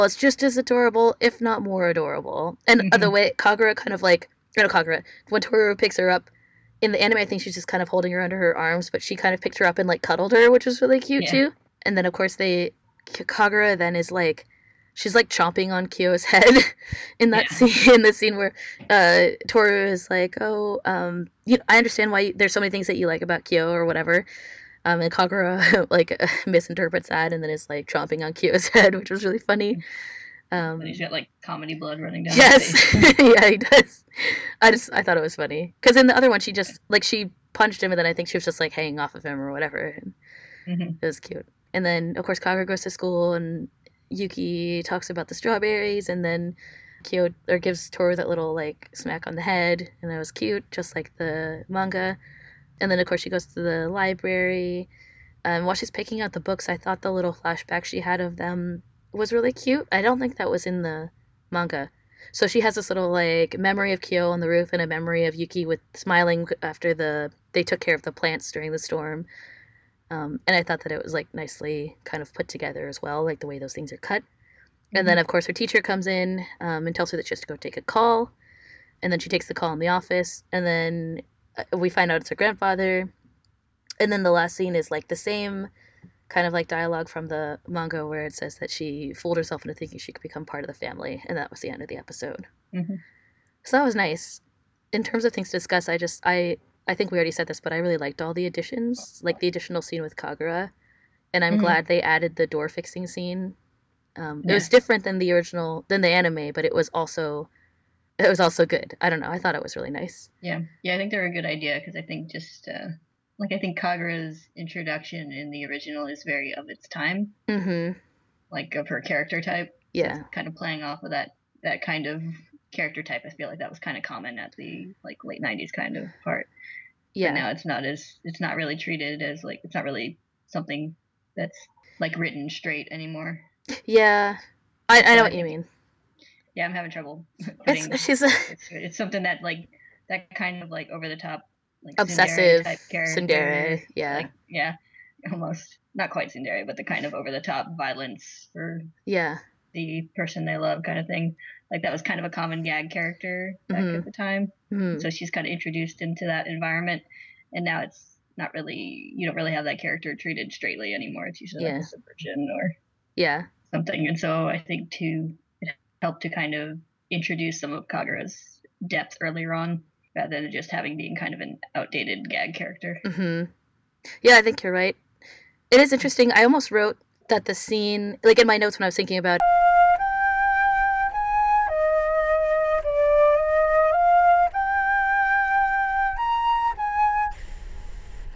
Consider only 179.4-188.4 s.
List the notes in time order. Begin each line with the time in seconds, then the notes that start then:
179.40 F5
179.98 G5
181.11 G#5
181.68 D#5
182.83 D5
183.35 D#5
183.92 F5
184.52 G5
186.16 A#5
186.77 G#5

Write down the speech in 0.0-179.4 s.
It's just as adorable, if not more adorable. And uh, the way Kagura kind of like, no, Kagura, when Toru picks her up in the anime, I think she's just kind of holding her under her arms, but she kind of picked her up and like cuddled her, which was really cute Yeah. too. And then of course they, Kagura then is like, she's like chomping on Kyo's head in that Yeah. scene, in the scene where uh, Toru is like, oh, um, you I understand why you, there's so many things that you like about Kyo or whatever. Um, and Kagura like misinterprets that and then is like chomping on Kyo's head, which was really funny. Um, And he's got like comedy blood running down. yes, His face. yeah, he does. I just I thought it was funny because in the other one she just like she punched him and then I think she was just like hanging off of him or whatever. Mhm. it was cute. And then of course Kagura goes to school and Yuki talks about the strawberries and then Kyo or gives Toru that little like smack on the head and that was cute, just like the manga. And then of course she goes to the library. Um, while she's picking out the books, I thought the little flashback she had of them was really cute. I don't think that was in the manga. So she has this little like memory of Kyo on the roof and a memory of Yuki with smiling after the they took care of the plants during the storm. Um, and I thought that it was like nicely kind of put together as well, like the way those things are cut. And then of course her teacher comes in um, and tells her that she has to go take a call, and then she takes the call in the office, and then we find out it's her grandfather. And then the last scene is like the same kind of like dialogue from the manga where it says that she fooled herself into thinking she could become part of the family, and that was the end of the episode. Mhm. So that was nice. In terms of things to discuss, I just I I think we already said this, but I really liked all the additions, like the additional scene with Kagura, and I'm Mhm. glad they added the door fixing scene. Um, It was different than the original than the anime, but it was also it was also good. I don't know. I thought it was really nice. Yeah, yeah, I think they're a good idea because I think just uh, like I think Kagura's introduction in the original is very of its time, Mm-hmm. like of her character type, Yeah. kind of playing off of that that kind of character type. I feel like that was kind of common at the like late '90s kind of part. But Yeah. now it's not as it's not really treated as like it's not really something that's like written straight anymore. Yeah. I, I know what you mean. Yeah, I'm having trouble. It's, she's a it's it's something that like that kind of like over the top like obsessive type character. tsundere. Yeah. Like yeah, almost not quite tsundere, but the kind of over the top violence for yeah. the person they love kind of thing. Like that was kind of a common gag character back Mhm. at the time. Mhm. So she's kind of introduced into that environment, and now it's not really you don't really have that character treated straightly anymore. It's usually Yeah. like a subversion or Yeah. something. And so I think to helped to kind of introduce some of Kagura's depth earlier on, rather than just having being kind of an outdated gag character. hmm Yeah, I think you're right. It is interesting. I almost wrote that the scene, like in my notes when I was thinking about